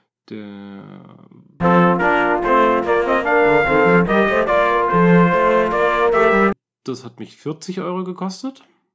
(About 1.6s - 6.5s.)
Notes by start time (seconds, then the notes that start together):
1.60 F3 C4 F4 A4
1.98 A#3 D4 A#4
2.43 A3 C4 C5
2.83 A#3 D5
3.04 C4 D#5
3.23 D4 A#4 F5
3.45 D3
3.65 D#3 C4 A4
3.85 F3
4.06 G3 G4 A#4 D#5
4.29 A3 C5
4.45 A#3 F4 D5
4.71 A#4
4.87 F3 A4 C5
5.29 A3 C5
5.71 A#3 A#4 D5
6.11 A3 G4 E5
6.32 G3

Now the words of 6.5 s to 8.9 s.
das hat mich 40 Euro gekostet.